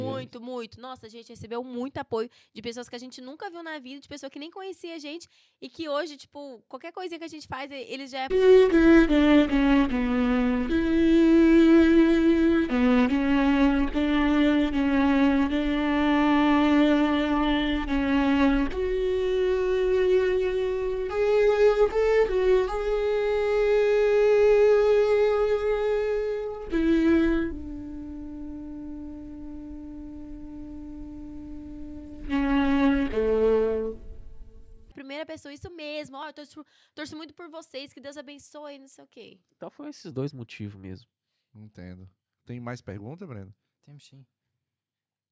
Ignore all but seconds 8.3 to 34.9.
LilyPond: \new Staff \with { instrumentName = "viola" } { \time 4/4 \tempo 4 = 75 fis'8 e'8 d'8 cis'8 b4 e'4~ | e'4. b8 cis'4 d'4 | cis'4 d'2. | cis'4 fis'2. |
gis'4 a'8 fis'8 gis'2~ | gis'2. e'4 | d'1~ | d'2 cis'4 a4 | }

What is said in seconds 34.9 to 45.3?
primeira pessoa. Isso mesmo, ó, eu torço, torço muito por vocês, que Deus abençoe, não sei o quê. Então foi esses dois motivos mesmo. Entendo. Tem mais pergunta, Breno? Temos sim.